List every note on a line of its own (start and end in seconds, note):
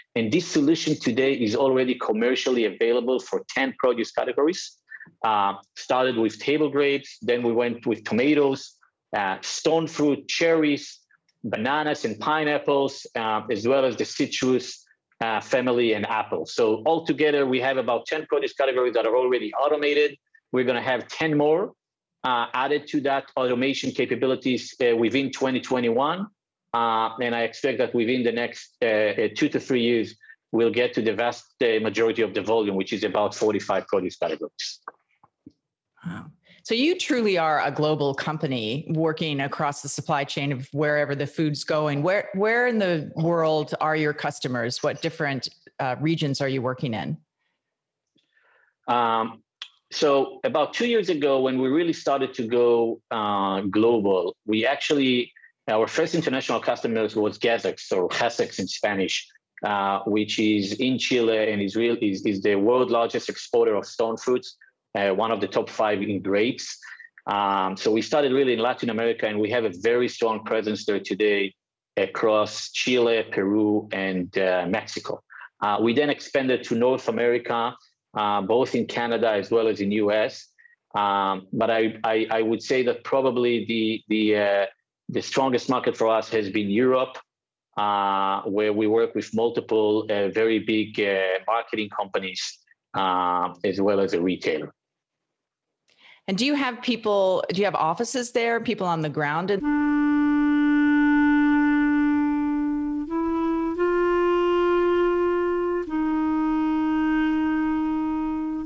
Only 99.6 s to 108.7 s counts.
99.60 103.07 D4
103.07 103.76 E4
103.76 105.85 F4
105.86 108.65 D#4